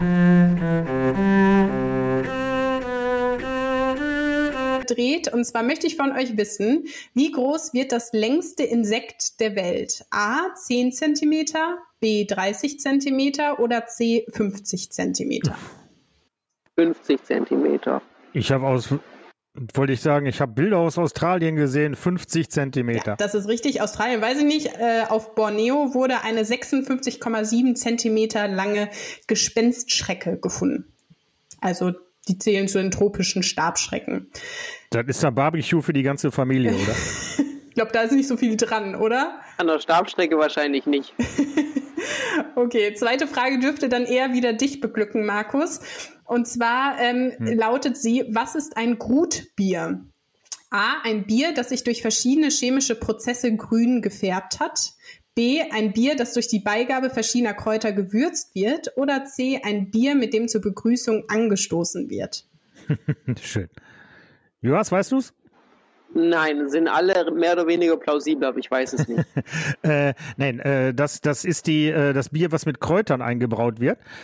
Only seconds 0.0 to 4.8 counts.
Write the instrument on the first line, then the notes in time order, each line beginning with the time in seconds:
cello
0.00 F3
0.60 E3
0.86 C3
1.14 G3
1.67 C3
2.25 C4
2.81 B3
3.42 C4
3.97 D4
4.53 C4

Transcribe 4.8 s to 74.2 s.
dreht. Und zwar möchte ich von euch wissen, wie groß wird das längste Insekt der Welt? A 10 cm, B 30 cm oder C 50 cm? 50 cm. Ich habe aus wollte ich sagen, ich habe Bilder aus Australien gesehen, 50 Zentimeter. Ja, das ist richtig. Australien, weiß ich nicht. Äh, auf Borneo wurde eine 56,7 Zentimeter lange Gespenstschrecke gefunden. Also die zählen zu den tropischen Stabschrecken. Das ist ein Barbecue für die ganze Familie, oder? ich glaube, da ist nicht so viel dran, oder? An der Stabstrecke wahrscheinlich nicht. okay, zweite Frage dürfte dann eher wieder dich beglücken, Markus. Und zwar ähm, hm. lautet sie, was ist ein Grutbier? A, ein Bier, das sich durch verschiedene chemische Prozesse grün gefärbt hat. B, ein Bier, das durch die Beigabe verschiedener Kräuter gewürzt wird. Oder C, ein Bier, mit dem zur Begrüßung angestoßen wird. Schön. Joas, weißt du's? Nein, sind alle mehr oder weniger plausibel, aber ich weiß es nicht. äh, nein, äh, das, das ist die, äh, das Bier, was mit Kräutern eingebraut wird.